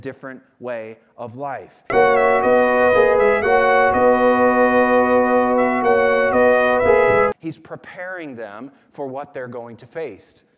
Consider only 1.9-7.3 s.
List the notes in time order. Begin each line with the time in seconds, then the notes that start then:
1.90 A#3 F#4 C#5 F#5
2.16 E5
2.42 B3 B4 D#5
2.94 A#3 G#4
3.18 G#3 E5
3.42 A#3 F#4 C#5 F#5
3.93 B3 B4 D#5
5.57 E5
5.82 A#3 C#5 F#5
6.32 B3 B4 D#5
6.79 A#3 G#4 E5
7.09 G#3